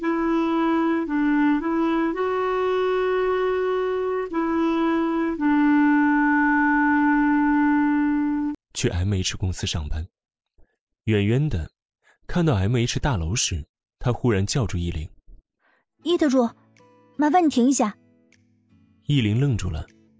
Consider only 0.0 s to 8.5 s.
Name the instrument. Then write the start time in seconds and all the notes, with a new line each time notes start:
clarinet
0.00 E4
1.07 D4
1.60 E4
2.13 F#4
4.31 E4
5.37 D4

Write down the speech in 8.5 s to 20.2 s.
去 M H 公司上班。远远的，看到 M H 大楼时，他忽然叫住依玲。伊特助，麻烦你停一下。依林愣住了，